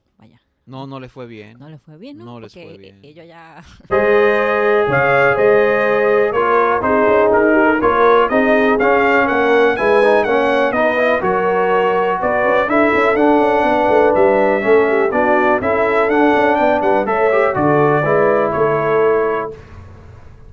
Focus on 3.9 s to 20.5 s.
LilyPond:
<<
  \new Staff \with { instrumentName = "trumpet" } { \time 4/4 \tempo 4 = 123 dis''2 f''4 dis''4~ | dis''4 cis''4 c''4 ais'4 | cis''4 dis''4 f''4 fis''4 | gis''4 fis''4 dis''4 cis''4~ |
cis''4 d''4 e''4 fis''4~ | fis''4 e''2 d''4 | e''4 fis''4 g''8 fis''8 e''4 | d''2 cis''2 | }
  \new Staff \with { instrumentName = "horn" } { \time 4/4 c''2 cis''4 c''4~ | c''4 ais'4 gis'4. g'16 a'16 | ais'4 gis'2 ais'4 | b'4 cis''4 b'4 ais'4~ |
ais'4 b'4 a'2 | b'2 a'8 g'8 fis'4 | a'2 d''8 b'8 cis''4 | a'4 b'4 a'2 | }
  \new Staff \with { instrumentName = "trombone" } { \time 4/4 gis'1~ | gis'4 f'4 dis'2 | f'4 dis'4 cis'2 | e'8 dis'8 cis'4 dis'8 e'8 fis'4~ |
fis'2 e'4 d'4~ | d'2 cis'4 d'4 | e'4 d'2 a'8 g'8 | fis'4 e'2. | }
  \new Staff \with { instrumentName = "tuba" } { \time 4/4 gis2 cis4 gis4~ | gis4 ais4 c'8 cis'8 dis'4 | ais4 c'4 cis'4 ais4 | gis4 ais4 b4 fis4~ |
fis4 b8 cis'8 d'8 cis'8 d'8 cis'8 | b8 a8 g4 a4 b4 | cis'4 d'8 cis'8 b8 g8 a4 | d4 gis4 a2 | }
>>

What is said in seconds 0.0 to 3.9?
Vaya. No, no le fue bien. No le fue bien, ¿no? No les fue bien. Ellos ya